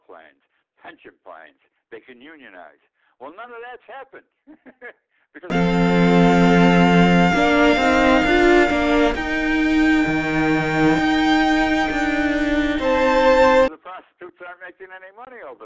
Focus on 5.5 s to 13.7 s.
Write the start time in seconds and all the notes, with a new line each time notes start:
5.50 F3 C4 A4 F5
7.32 A#3 D4 A#4
7.76 C4 D#4
8.24 D4 F4
8.68 A#3 D4
9.14 D#4 G5
10.06 D#3
10.97 D#4
11.90 D4
12.79 C4 C5 A5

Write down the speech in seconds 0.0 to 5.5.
plans, pension plans, they can unionize. Well, none of that's happened because